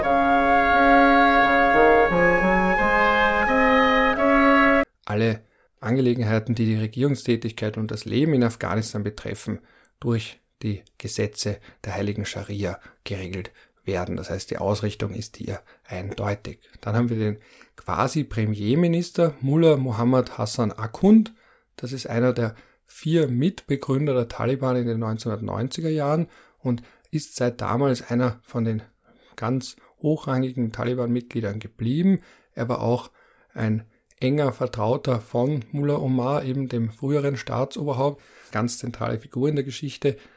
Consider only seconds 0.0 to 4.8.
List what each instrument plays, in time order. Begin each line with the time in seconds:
0.00 bassoon C#3, clarinet G#4, oboe C#5, flute F5
0.71 bassoon C#4
1.42 bassoon C#3
1.73 bassoon D#3
2.10 bassoon F3, flute G#5
2.41 bassoon F#3
2.76 bassoon G#3, oboe C5
3.46 bassoon C4, oboe D#5
4.15 bassoon C#4, oboe C#5, flute E5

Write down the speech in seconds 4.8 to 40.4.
alle Angelegenheiten, die die Regierungstätigkeit und das Leben in Afghanistan betreffen, durch die Gesetze der heiligen Scharia geregelt werden. Das heißt, die Ausrichtung ist hier eindeutig. Dann haben wir den quasi Premierminister Mullah Muhammad Hassan Akund. Das ist einer der vier Mitbegründer der Taliban in den 1990er Jahren und ist seit damals einer von den ganz hochrangigen Taliban-Mitgliedern geblieben. Er war auch ein enger Vertrauter von Mullah Omar, eben dem früheren Staatsoberhaupt, ganz zentrale Figur in der Geschichte